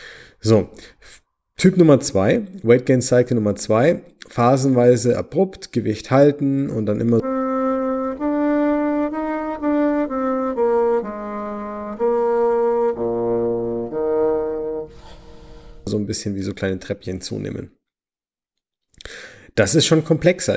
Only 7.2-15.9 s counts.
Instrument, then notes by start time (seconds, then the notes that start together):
bassoon
7.20 C4
8.18 D4
9.11 D#4
9.60 D4
10.08 C4
10.55 A#3
11.02 G#3
11.98 A#3
12.95 A#2
13.90 D#3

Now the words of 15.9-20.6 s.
so ein bisschen wie so kleine Treppchen zunehmen. Das ist schon komplexer.